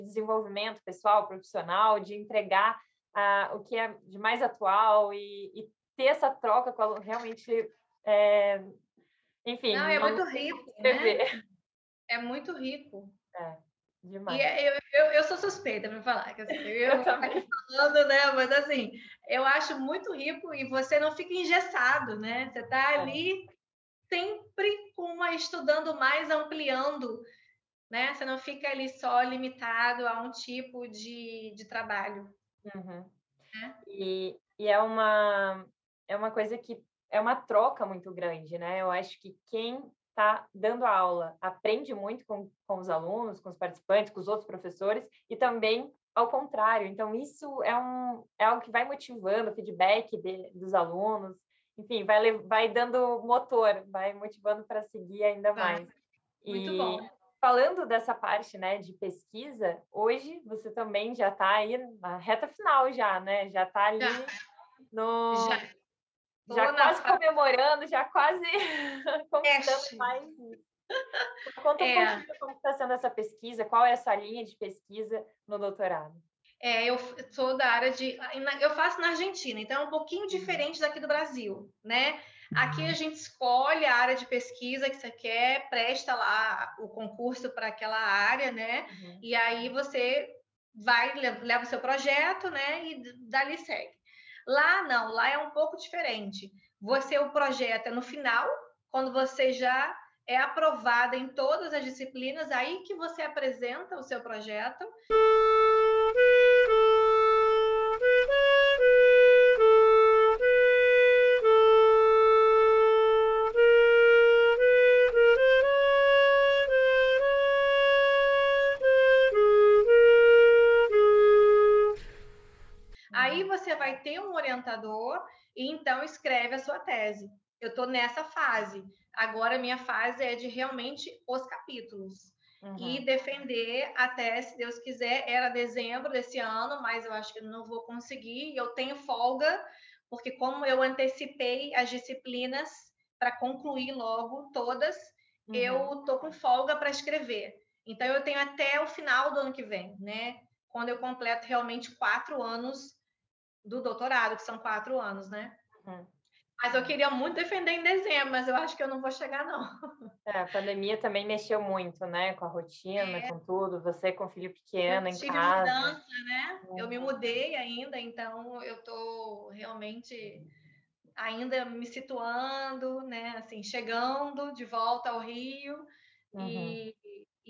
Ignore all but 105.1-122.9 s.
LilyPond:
\new Staff \with { instrumentName = "clarinet" } { \time 4/4 \tempo 4 = 114 a'2 b'4 a'4~ | a'4. b'8 cis''4 b'4~ | b'8 a'4. b'2 | a'1 |
ais'2 b'4 ais'8 c''8 | cis''2 c''4 cis''4~ | cis''2 c''4 gis'4 | ais'2 gis'2 | }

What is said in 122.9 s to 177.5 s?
aí você vai ter um orientador e então escreve a sua tese. Eu estou nessa fase. Agora, minha fase é de realmente os capítulos. Uhum. E defender até, se Deus quiser, era dezembro desse ano, mas eu acho que não vou conseguir. Eu tenho folga, porque como eu antecipei as disciplinas para concluir logo todas, uhum. eu estou com folga para escrever. Então, eu tenho até o final do ano que vem, né? Quando eu completo realmente quatro anos do doutorado, que são quatro anos, né? Uhum. Mas eu queria muito defender em dezembro, mas eu acho que eu não vou chegar, não. É, a pandemia também mexeu muito, né? Com a rotina, é. com tudo. Você com filho pequeno eu em tive casa. mudança, né? Uhum. Eu me mudei ainda, então eu tô realmente ainda me situando, né? Assim, chegando de volta ao Rio. Uhum. E